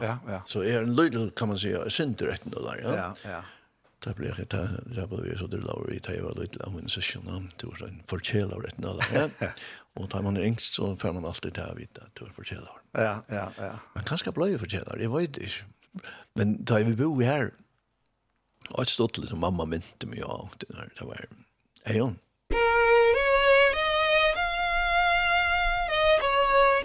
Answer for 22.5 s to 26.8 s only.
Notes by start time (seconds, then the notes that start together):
22.52 A#4
23.14 C#5
23.73 D#5
24.35 F5
25.88 D#5
26.20 C#5